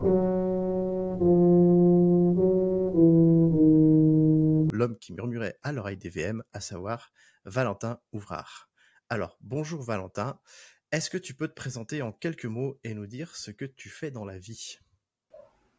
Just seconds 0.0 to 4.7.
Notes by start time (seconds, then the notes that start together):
0.02 F#3
1.19 F3
2.35 F#3
2.93 E3
3.50 D#3